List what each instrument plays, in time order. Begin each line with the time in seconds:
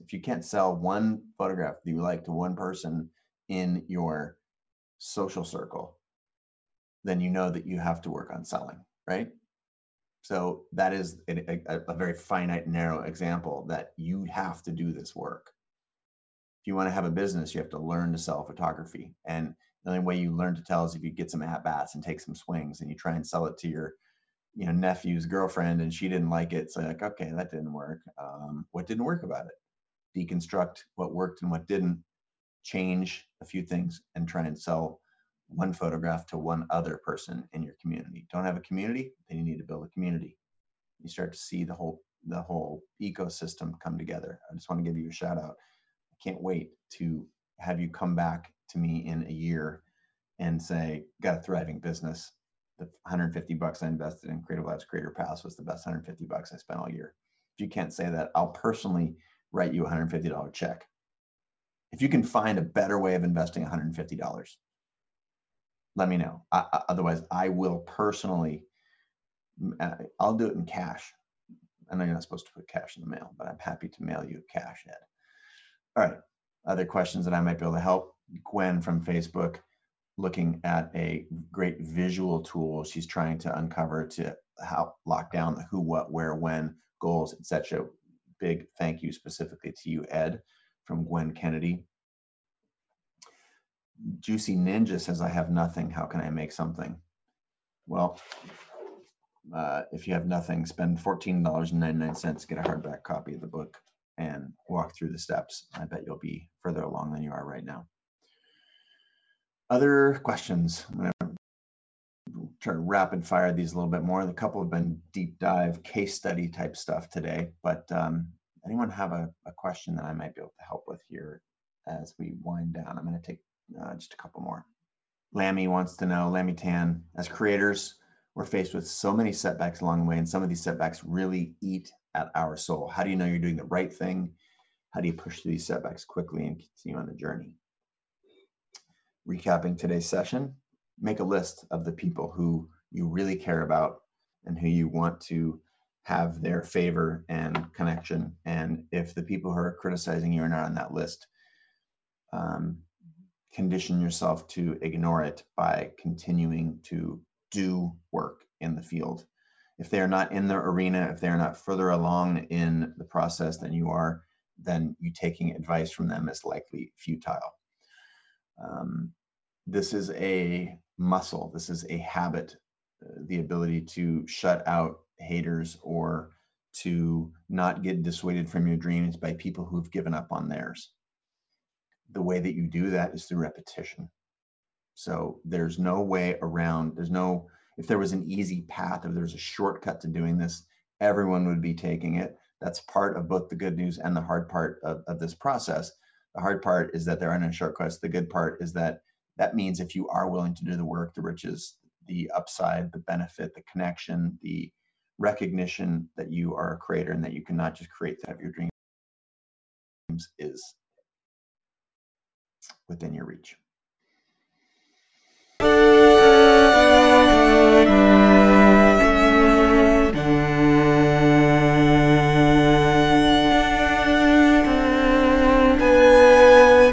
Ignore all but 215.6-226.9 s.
215.60 cello D4, viola A4, violin D5 F#5
216.20 cello C#4
216.72 cello B3, viola D4
217.30 cello A3
217.85 cello G3, violin B4 E5
218.97 cello A3, viola C#4, violin A4
220.14 cello D3, viola D4, violin F#5
223.51 cello D4
224.64 cello C4
225.79 cello B3, violin B4 G#5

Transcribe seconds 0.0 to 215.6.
If you can't sell one photograph that you like to one person in your social circle, then you know that you have to work on selling, right? So that is a, a, a, very finite, narrow example that you have to do this work. If you want to have a business, you have to learn to sell photography. And the only way you learn to tell is if you get some at bats and take some swings and you try and sell it to your you know nephew's girlfriend and she didn't like it so like okay that didn't work um, what didn't work about it? Deconstruct what worked and what didn't change a few things and try and sell one photograph to one other person in your community. Don't have a community then you need to build a community. You start to see the whole the whole ecosystem come together. I just want to give you a shout out. I can't wait to have you come back to me in a year and say got a thriving business the 150 bucks I invested in CreativeLive Creator Pass was the best 150 bucks I spent all year. If you can't say that, I'll personally write you a $150 check. If you can find a better way of investing $150, let me know. I, otherwise, I will personally, uh, I'll do it in cash. I know you're not supposed to put cash in the mail, but I'm happy to mail you cash, Ed. All right. Other questions that I might be able to help? Gwen from Facebook looking at a great visual tool she's trying to uncover to help lock down the who, what, where, when goals, etc. Big thank you specifically to you, Ed, from Gwen Kennedy. Juicy Ninja says, I have nothing. How can I make something? Well, uh, if you have nothing, spend $14.99, get a hardback copy of the book and walk through the steps. I bet you'll be further along than you are right now. Other questions? I'm going to try to rapid fire these a little bit more. The couple have been deep dive case study type stuff today, but um, anyone have a, a, question that I might be able to help with here as we wind down? I'm going to take uh, just a couple more. Lammy wants to know, Lammy Tan, as creators, we're faced with so many setbacks along the way, and some of these setbacks really eat at our soul. How do you know you're doing the right thing? How do you push through these setbacks quickly and continue on the journey? Recapping today's session, make a list of the people who you really care about and who you want to have their favor and connection. And if the people who are criticizing you are not on that list, um, condition yourself to ignore it by continuing to do work in the field. If they are not in the arena, if they are not further along in the process than you are, then you taking advice from them is likely futile. Um, this is a muscle, this is a habit, uh, the ability to shut out haters or to not get dissuaded from your dreams by people who've given up on theirs. The way that you do that is through repetition. So there's no way around, there's no, if there was an easy path, if there's a shortcut to doing this, everyone would be taking it. That's part of both the good news and the hard part of, of this process. The hard part is that there are no shortcuts. The good part is that that means if you are willing to do the work, the riches, the upside, the benefit, the connection, the recognition that you are a creator and that you cannot just create to have your dreams is within your reach.